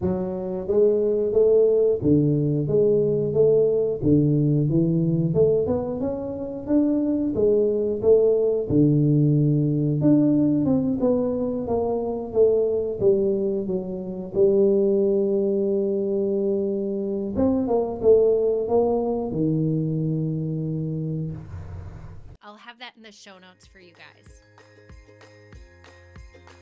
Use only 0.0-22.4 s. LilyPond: \new Staff \with { instrumentName = "tuba" } { \time 4/4 \tempo 4 = 90 fis4 gis4 a4 d4 | gis4 a4 d4 e4 | a8 b8 cis'4 d'4 gis4 | a4 d2 d'4 |
c'8 b4 ais4 a4 g8~ | g8 fis4 g2~ g8~ | g2 c'8 ais8 a4 | ais4 dis2. | }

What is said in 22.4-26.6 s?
I'll have that in the show notes for you guys.